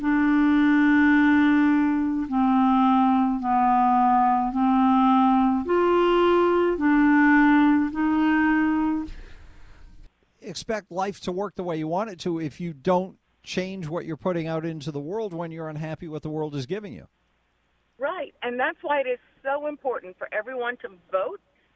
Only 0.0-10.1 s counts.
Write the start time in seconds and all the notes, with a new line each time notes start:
0.00 D4
2.27 C4
3.39 B3
4.51 C4
5.65 F4
6.77 D4
7.91 D#4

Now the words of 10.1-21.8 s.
expect life to work the way you want it to if you don't change what you're putting out into the world when you're unhappy what the world is giving you. Right, and that's why it is so important for everyone to vote.